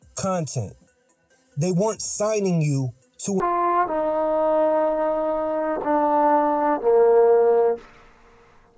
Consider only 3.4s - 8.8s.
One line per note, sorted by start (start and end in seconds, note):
3.40 3.87 F4
3.87 5.80 D#4
5.83 6.80 D4
6.80 7.77 A#3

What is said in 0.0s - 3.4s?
content. They weren't signing you to